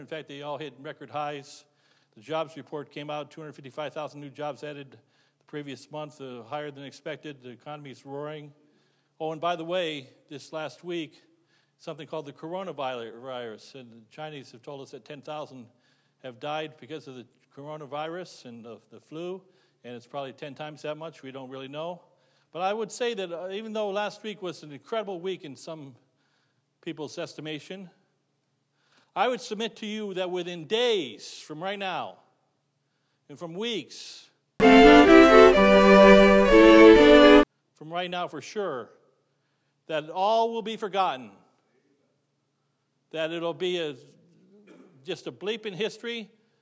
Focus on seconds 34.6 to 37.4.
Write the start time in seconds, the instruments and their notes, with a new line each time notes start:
34.60 cello A3, viola C4, violin A4 F5
34.83 cello B3, viola D4
35.03 cello C4, viola E4, violin G4 E5
35.29 viola F#4, violin A4
35.52 cello G3, viola G4, violin B4 D5
36.44 cello A3, violin A4 C#5
36.51 viola E4
36.95 cello B3, viola D4, violin D5
37.20 violin G#4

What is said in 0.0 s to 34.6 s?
In fact, they all hit record highs. The jobs report came out 255,000 new jobs added the previous month, uh, higher than expected. The economy is roaring. Oh, and by the way, this last week, something called the coronavirus, and the Chinese have told us that 10,000 have died because of the coronavirus and the, the flu, and it's probably 10 times that much. We don't really know. But I would say that uh, even though last week was an incredible week in some people's estimation, I would submit to you that within days from right now, and from weeks